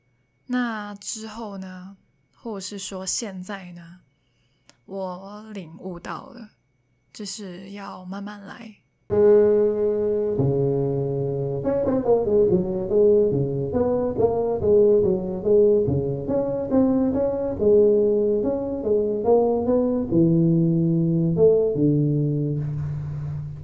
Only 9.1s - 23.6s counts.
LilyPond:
\new Staff \with { instrumentName = "tuba" } { \time 4/4 \tempo 4 = 142 gis2. cis4~ | cis2 cis'8 c'8 ais8 gis8 | fis4 gis4 cis4 b4 | ais4 gis4 fis4 gis4 |
cis4 cis'4 c'4 cis'4 | gis2 cis'4 gis4 | ais4 b4 e2~ | e4 a4 d2 | }